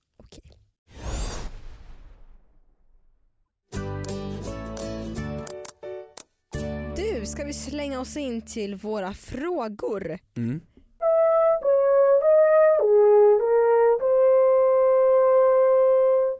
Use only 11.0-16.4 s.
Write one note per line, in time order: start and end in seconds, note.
11.00 11.60 E5
11.62 12.21 C#5
12.21 12.79 D#5
12.79 13.39 G#4
13.39 13.99 A#4
13.99 16.39 C5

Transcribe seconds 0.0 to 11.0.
Okej. Ska vi slänga oss in till våra frågor? Mm.